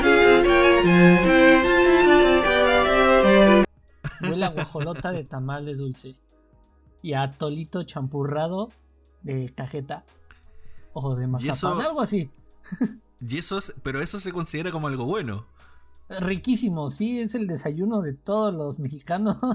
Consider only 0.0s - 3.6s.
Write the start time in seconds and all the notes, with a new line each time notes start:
0.00 C#4 F4 G#4 F5
0.23 C4
0.43 A#3 C#5 G5
0.63 G#5
0.75 A#5
0.83 F3 C5 G#5
1.23 C4 E4 G5
1.61 F4 A5
1.85 E4
2.04 D4 D5
2.22 C4
2.43 B3 G4 G5
2.66 F5
2.84 C4 E5
3.06 C5
3.22 G3 D5
3.44 F4 B4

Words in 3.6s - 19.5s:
Huele a guajolota de tamal de dulce. Y a tolito champurrado de cajeta. O de mazapán, eso- algo así. Y eso es, pero eso se considera como algo bueno. Riquísimo, sí, es el desayuno de todos los mexicanos.